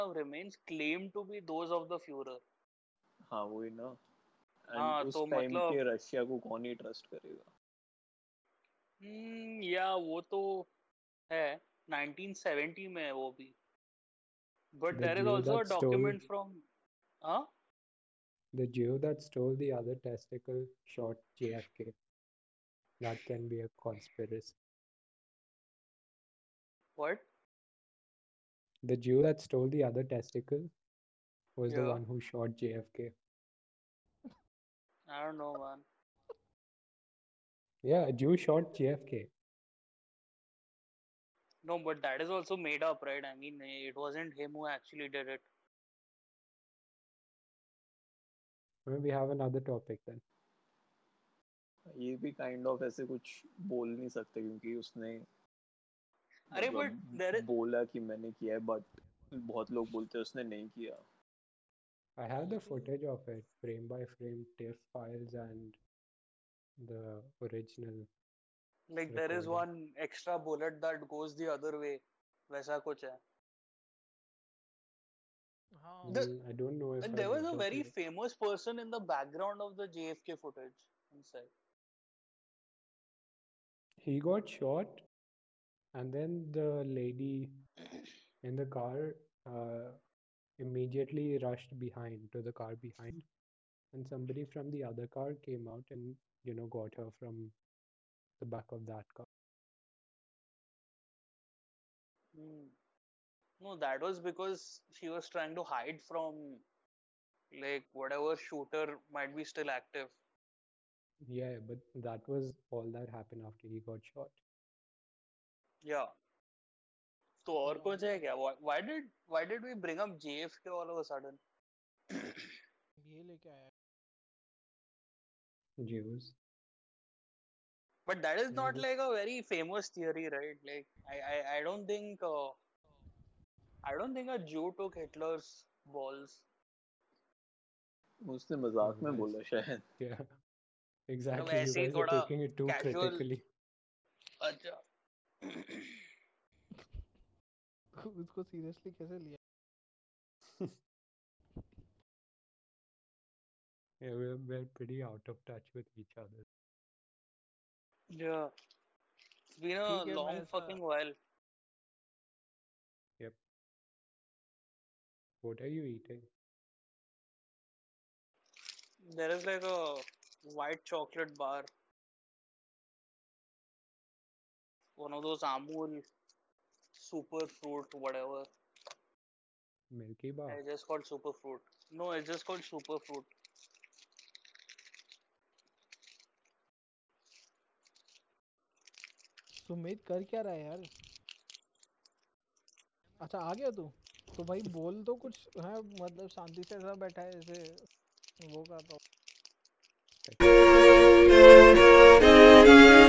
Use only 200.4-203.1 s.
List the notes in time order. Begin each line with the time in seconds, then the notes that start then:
200.40 A#3 F4 A#4 C#5
201.28 A3 C5
201.75 A#3 A#4 C#5
202.20 C4 D#4 G#4 D#5
202.65 C#4 F5
202.89 D#4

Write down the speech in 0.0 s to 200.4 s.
of remains claim to be those of the Führer हाँ वही ना। हाँ, उस तो टाइम मतलब- के रशिया को कौन ही ट्रस्ट करेगा? या वो तो है 1970 में है वो भी but The there is Jew also a that stole- document from हाँ The Jew that stole the other testicle shot JFK. That can be a conspiracy. what The Jew that stole the other testicle was the Yeah. one who shot JFK. I don't know man Yeah, a Jew shot JFK. No, but that is also made up, right? I mean, it wasn't him who actually did it. Well, we have another topic then. ये भी kind of ऐसे कुछ बोल नहीं सकते क्योंकि उसने अरे but मतलब there is बोला कि मैंने किया है बट बहुत लोग बोलते हैं उसने नहीं किया I have the footage of it, frame by frame, TIFF files, and the original. like there is recording. one extra bullet that goes the other way. वैसा कुछ है. हाँ The- Mm, I don't know if And I there was a noticed very it. famous person in the background of the JFK footage inside. He got shot, and then the lady in the car uh, immediately rushed behind to the car behind, and somebody from the other car came out and you know got her from the back of that car. Hmm. No, that was because she was trying to hide from like whatever shooter might be still active. Yeah, but that was all that happened after he got shot. Yeah. तो और कुछ है क्या? Why, why did why did we bring up JFK all of a sudden? ये लेके आया Jews. But that is Yeah, not this- like a very famous theory, right? Like I I, I don't think uh, I don't think a Jew took Hitler's balls. उसने मजाक में nice. बोला शायद Yeah, exactly. You ऐसे ही guys are थोड़ा taking it too casual- critically. अच्छा. उसको seriously कैसे लिया yeah, we're, we're pretty out of touch with each other. Yeah. It's been a long uh, fucking while. Yep. What are you eating? There is like a white chocolate bar. One of those Amul super fruit, whatever. Milky bar. I just called super fruit. No, it's just called super fruit. Sumit कर क्या रहा है यार? अच्छा आ गया तू? तो भाई बोल तो कुछ है मतलब शांति से ऐसा बैठा है ऐसे वो कर रहा